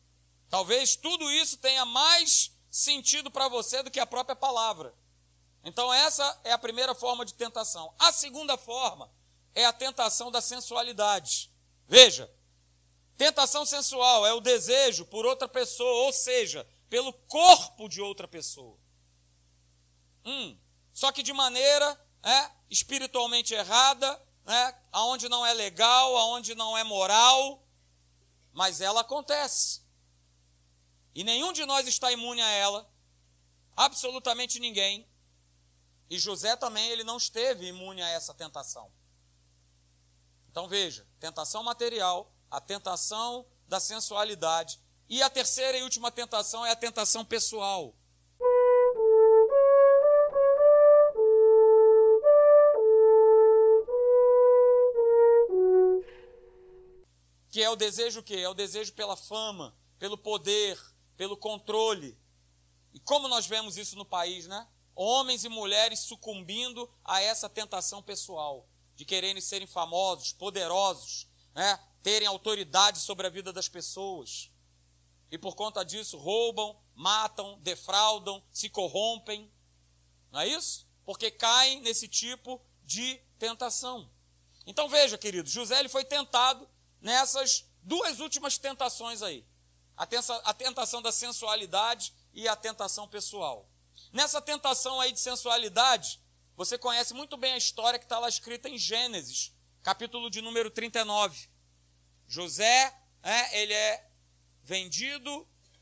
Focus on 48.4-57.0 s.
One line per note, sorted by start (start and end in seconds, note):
48.40 48.95 B4
48.95 49.48 A4
49.48 50.02 C#5
50.02 50.29 D5
50.32 50.56 C#5
50.56 51.11 D5
51.14 52.22 A4
52.22 52.74 D5
52.74 53.83 A4
53.87 54.94 B4
54.94 55.48 A#4
55.48 56.03 F#4